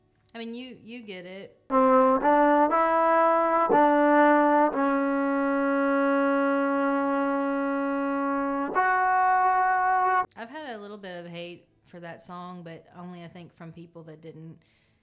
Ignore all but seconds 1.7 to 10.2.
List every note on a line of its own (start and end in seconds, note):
1.70 2.20 C4
2.21 2.70 D4
2.70 3.70 E4
3.71 4.71 D4
4.72 8.72 C#4
8.75 10.25 F#4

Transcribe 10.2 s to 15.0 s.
I've had a little bit of hate for that song, but only I think from people that didn't